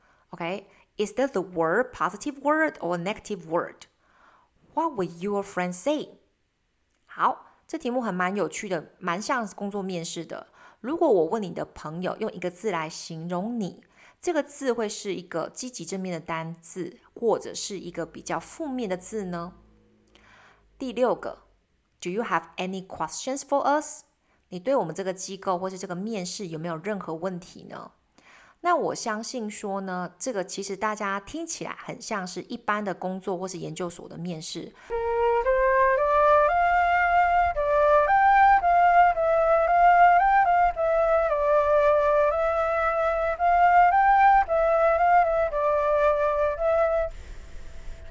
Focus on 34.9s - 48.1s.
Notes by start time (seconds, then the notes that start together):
34.90 A#4
35.44 C5
35.97 D5
36.48 F5
37.55 D5
38.07 G5
38.61 F5
39.14 E5
39.66 F5
40.18 G5
40.45 F5
40.76 E5
41.28 D5
42.30 E5
43.38 F5
43.91 G5
44.47 E5
44.97 F5
45.24 E5
45.50 D5
46.57 E5